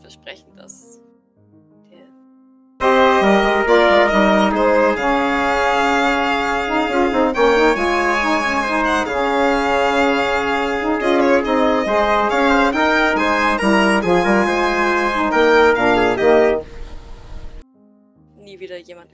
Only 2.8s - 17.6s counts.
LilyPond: <<
  \new Staff \with { instrumentName = "violin" } { \time 4/4 \tempo 4 = 139 dis''2 d''4 dis''4 | c''4 f''2.~ | f''2~ f''8 g''4 gis''8~ | gis''2 fis''8 f''4.~ |
f''2. dis''8 cis''8 | dis''2 f''4 g''4 | gis''4 ais''4 gis''2~ | gis''4 g''4 f''4 dis''4 | }
  \new Staff \with { instrumentName = "trumpet" } { \time 4/4 c''4 ais'2. | gis'1~ | gis'2~ gis'8 cis''4.~ | cis''4. c''4 gis'4.~ |
gis'1~ | gis'4 c''4 cis''8 c''8 ais'4 | c''4 ais'4 gis'8 ais'8 c''4~ | c''4 ais'4. gis'8 g'4 | }
  \new Staff \with { instrumentName = "saxophone" } { \time 4/4 g'2 f'4 dis'4~ | dis'4 cis'2.~ | cis'4 dis'8 f'8 dis'8 cis'8 dis'8 f'8~ | f'8 dis'8 cis'8 dis'4 cis'4.~ |
cis'2~ cis'8 dis'8 f'4 | dis'4 gis'2 dis'4~ | dis'4 e'4 f'2~ | f'8 dis'4. d'4 ais4 | }
  \new Staff \with { instrumentName = "bassoon" } { \time 4/4 c'4 g8 gis8 ais8 gis8 g4 | gis4 cis2.~ | cis4. cis'8 c'8 ais4 gis8~ | gis2~ gis8 cis4.~ |
cis2. cis'4 | c'4 gis4 cis'4 dis'4 | gis4 g4 f8 g8 gis4~ | gis4 ais4 ais,4 dis4 | }
>>